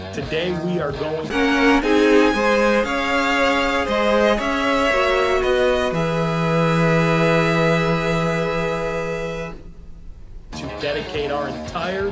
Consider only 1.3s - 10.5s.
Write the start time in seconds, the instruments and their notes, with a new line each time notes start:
1.30 cello A#3, viola C#4, violin A#4 F#5
1.82 cello C4, viola D#4, violin G#4 G#5
2.33 cello G#3, viola G#4, violin C5
2.84 cello C#4, violin C#5 F5
3.84 cello G#3, violin C5 D#5
4.36 cello C#4, violin C#5 E5
4.90 cello A#3, viola F#4
5.42 cello B3, violin B4 D#5
5.91 cello E3, viola G#4, violin E5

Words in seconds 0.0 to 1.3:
Today, we are going